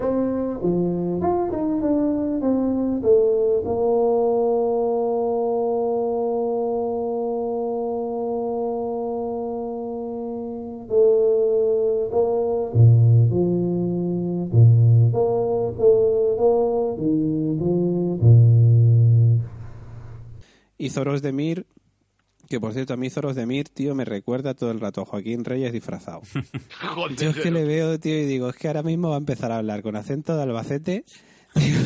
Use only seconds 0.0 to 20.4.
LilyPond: \new Staff \with { instrumentName = "tuba" } { \time 4/4 \tempo 4 = 99 c'4 f4 f'8 dis'8 d'4 | c'4 a4 ais2~ | ais1~ | ais1~ |
ais2 a2 | ais4 ais,4 f2 | ais,4 ais4 a4 ais4 | dis4 f4 ais,2 | }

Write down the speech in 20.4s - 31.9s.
y Zoros de Mir, que por cierto a mí Zoros de Mir, tío, me recuerda todo el rato a Joaquín Reyes disfrazado. Yo es que le veo, tío, y digo, es que ahora mismo va a empezar a hablar con acento de Albacete.